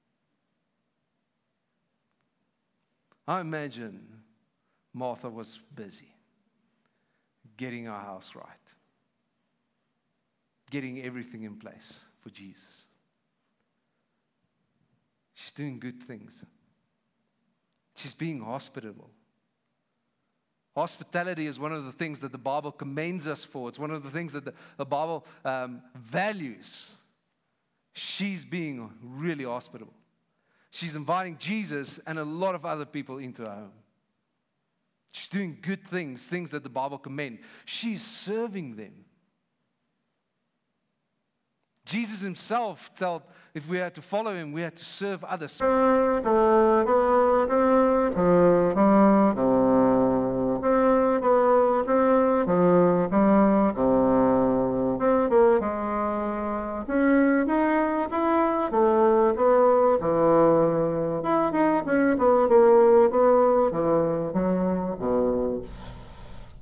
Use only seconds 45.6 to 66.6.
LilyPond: \new Staff \with { instrumentName = "bassoon" } { \time 4/4 \tempo 4 = 96 c'4 a4 b4 c'4 | f4 g4 c2 | c'4 b4 c'4 f4 | g4 c2 c'8 ais8 |
gis2 cis'4 dis'4 | e'4 a4 b4 e4~ | e4 e'8 dis'8 cis'8 b8 ais4 | b4 e4 fis4 b,4 | }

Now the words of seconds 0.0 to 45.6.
I imagine Martha was busy getting our house right, getting everything in place for Jesus. She's doing good things. She's being hospitable. Hospitality is one of the things that the Bible commends us for. It's one of the things that the, the Bible um, values. She's being really hospitable. She's inviting Jesus and a lot of other people into her home. She's doing good things, things that the Bible commends. She's serving them. Jesus himself told if we had to follow him, we had to serve others.